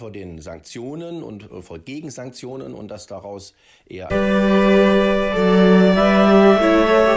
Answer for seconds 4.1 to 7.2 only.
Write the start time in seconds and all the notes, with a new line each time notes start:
4.10 G3 G4 B4 D5
5.31 F#3 A4 D5
5.95 G3 B4 E5
6.27 G4
6.55 A3 E4 C#5
6.87 A4
7.05 G4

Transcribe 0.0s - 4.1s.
vor den Sanktionen und vor Gegensanktionen und dass daraus eher